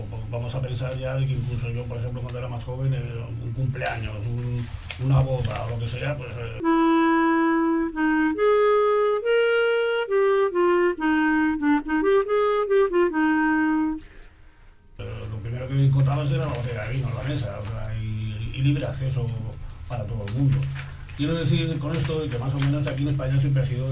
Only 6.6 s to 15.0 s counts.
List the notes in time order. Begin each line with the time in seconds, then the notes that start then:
6.60 E4
7.92 D#4
8.35 G#4
9.22 A#4
10.08 G4
10.51 F4
10.97 D#4
11.58 D4
11.85 D#4
12.02 G4
12.25 G#4
12.67 G4
12.90 F4
13.10 D#4